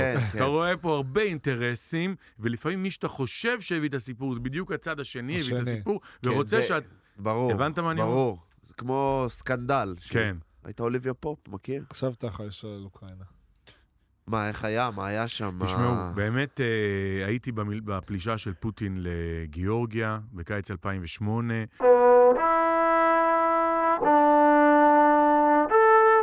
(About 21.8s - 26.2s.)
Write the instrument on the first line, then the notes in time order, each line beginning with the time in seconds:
trombone
21.80 B3
22.36 E4
24.04 D4
25.69 A4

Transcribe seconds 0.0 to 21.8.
כן, כן. אתה רואה פה הרבה אינטרסים, ולפעמים מי שאתה חושב שהביא את הסיפור, זה בדיוק הצד השני הביא את השני. הסיפור, כן, ורוצה זה- שאת... ברור, הבנת מה אני אומר? ברור. זה כמו סקנדל. ש- כן. היית אוליביה פופ, מכיר? עכשיו אתה יכול לשאול על אוקראינה. מה, איך היה? מה היה שם? מה- תשמעו, באמת אה, הייתי במיל- בפלישה של פוטין לגיאורגיה בקיץ 2008,